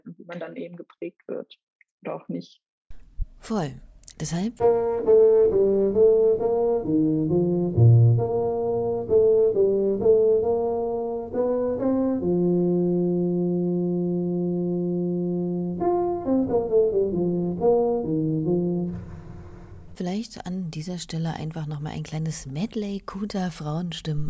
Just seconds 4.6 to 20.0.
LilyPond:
\new Staff \with { instrumentName = "tuba" } { \time 4/4 \tempo 4 = 134 ais4 a4 g4 a4 | ais4 dis4 f4 ais,4 | ais2 a4 g4 | a4 ais2 b4 |
c'4 f2.~ | f1~ | f4 f'4 c'8 ais8 a8 g8 | f4 ais4 dis4 f4 | }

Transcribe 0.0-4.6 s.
und wie man dann eben geprägt wird oder auch nicht. Voll. Deshalb